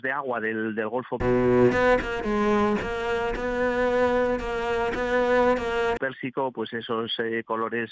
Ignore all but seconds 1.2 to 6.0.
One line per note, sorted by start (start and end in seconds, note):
1.20 1.72 B2
1.72 1.98 B3
2.01 2.23 A#3
2.23 2.76 G#3
2.81 3.34 A#3
3.35 4.39 B3
4.39 4.92 A#3
4.94 5.57 B3
5.57 5.96 A#3